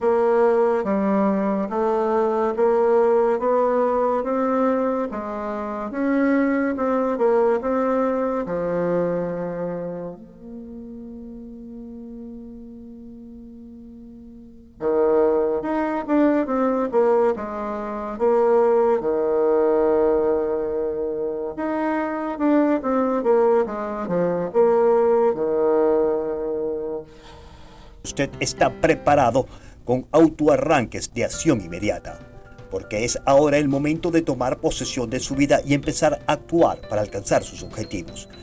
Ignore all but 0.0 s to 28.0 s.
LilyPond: \new Staff \with { instrumentName = "bassoon" } { \time 4/4 \tempo 4 = 71 ais4 g4 a4 ais4 | b4 c'4 gis4 cis'4 | c'8 ais8 c'4 f2 | ais1~ |
ais4. dis4 dis'8 d'8 c'8 | ais8 gis4 ais4 dis4.~ | dis4. dis'4 d'8 c'8 ais8 | gis8 f8 ais4 dis2 | }